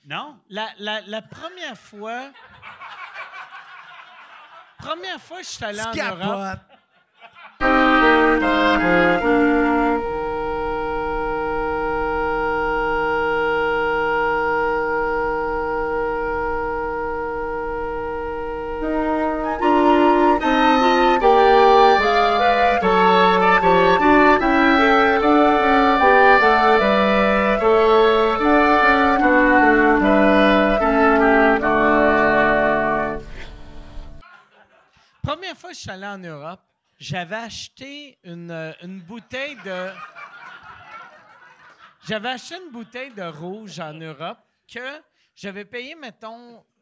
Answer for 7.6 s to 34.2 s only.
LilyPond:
<<
  \new Staff \with { instrumentName = "flute" } { \time 4/4 \tempo 4 = 75 dis''4 f''2 g''4~ | g''1~ | g''1~ | g''2~ g''8. gis''16 ais''4 |
a''4 g''4 f''4 a''4~ | a''4 g''4 fis''4 g''8 fis''8 | e''2 fis''2 | e''2 d''2 | }
  \new Staff \with { instrumentName = "oboe" } { \time 4/4 g'4 c''8 gis'8 ais'2~ | ais'1~ | ais'1~ | ais'1 |
dis''4 d''2 cis''8. d''16 | cis''8 d''8 e''4 d''2~ | d''4 cis''4 d''4 fis'4 | b'4 a'8 g'8 fis'2 | }
  \new Staff \with { instrumentName = "clarinet" } { \time 4/4 dis'2 d'4 dis'4~ | dis'1~ | dis'1~ | dis'2. f'4 |
dis'8 f'8 g'4 gis'8 b'8 a'4 | g'8 fis'8 e'8 a'4. g'8 a'8 | b'4 a'2 d'4~ | d'4 cis'4 a2 | }
  \new Staff \with { instrumentName = "bassoon" } { \time 4/4 c'8 ais8 gis8 f8 ais4 dis4~ | dis1~ | dis1~ | dis2 dis'4 d'4 |
c'4 ais4 gis4 fis4 | f8 d'8 cis'4 d'8 cis'8 b8 a8 | g4 a4 d'8 cis'8 b8 a8 | g4 a4 d2 | }
>>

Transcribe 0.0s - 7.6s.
Non? La, la, la première fois. Première fois que je suis allé en Europe.